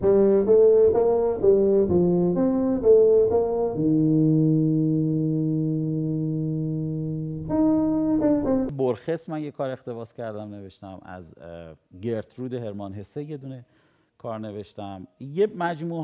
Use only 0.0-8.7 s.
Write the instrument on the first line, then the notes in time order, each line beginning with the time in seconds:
tuba
0.01 G3
0.46 A3
0.93 A#3
1.41 G3
1.89 F3
2.35 C4
2.82 A3
3.30 A#3
3.74 D#3
7.49 D#4
8.20 D4
8.44 C4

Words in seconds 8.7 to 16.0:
برخس من یه کار اقتباس کردم نوشتم. از گرترود هرمان هسه یه دونه کار نوشتم. یه مجموعه